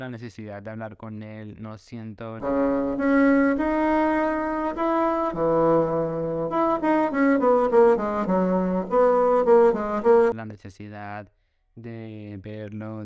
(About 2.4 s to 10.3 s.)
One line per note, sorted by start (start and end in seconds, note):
2.40 2.97 C#3
2.97 3.56 C#4
3.57 4.74 D#4
4.76 5.33 E4
5.33 6.49 E3
6.49 6.79 E4
6.81 7.11 D#4
7.11 7.39 C#4
7.39 7.69 B3
7.70 7.96 A#3
7.96 8.26 G#3
8.26 8.85 F#3
8.89 9.45 B3
9.45 9.73 A#3
9.73 10.02 G#3
10.02 10.32 A#3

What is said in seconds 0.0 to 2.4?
la necesidad de hablar con él, no siento